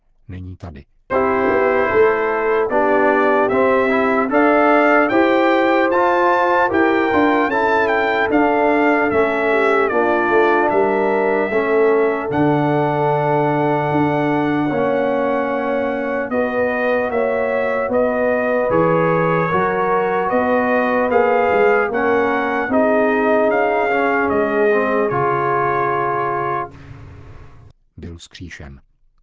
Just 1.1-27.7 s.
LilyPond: <<
  \new Staff \with { instrumentName = "trumpet" } { \time 4/4 \tempo 4 = 75 c''2 d''4 e''4 | f''4 g''4 a''4 g''4 | a''8 g''8 f''4 e''4 d''4 | e''2 fis''2~ |
fis''2. dis''4 | e''4 dis''4 cis''2 | dis''4 f''4 fis''4 dis''4 | f''4 dis''4 cis''2 | }
  \new Staff \with { instrumentName = "horn" } { \time 4/4 g'4 a'4 g'2 | d''4 c''2 ais'4 | a'2~ a'8 g'8 f'4 | ais'4 a'2.~ |
a'4 cis''2 b'4 | cis''4 b'2 ais'4 | b'2 ais'4 gis'4~ | gis'1 | }
  \new Staff \with { instrumentName = "trombone" } { \time 4/4 e'2 d'4 c'8 e'8 | a'4 g'4 f'4 g'8 f'8 | e'4 d'4 cis'4 d'4~ | d'4 cis'4 d'2~ |
d'4 cis'2 fis'4~ | fis'2 gis'4 fis'4~ | fis'4 gis'4 cis'4 dis'4~ | dis'8 cis'4 c'8 f'2 | }
  \new Staff \with { instrumentName = "tuba" } { \time 4/4 c'8 b8 a4 b4 c'4 | d'4 e'4 f'4 e'8 d'8 | cis'4 d'4 a4 ais8 a8 | g4 a4 d2 |
d'4 ais2 b4 | ais4 b4 e4 fis4 | b4 ais8 gis8 ais4 c'4 | cis'4 gis4 cis2 | }
>>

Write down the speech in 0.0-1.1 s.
Není tady,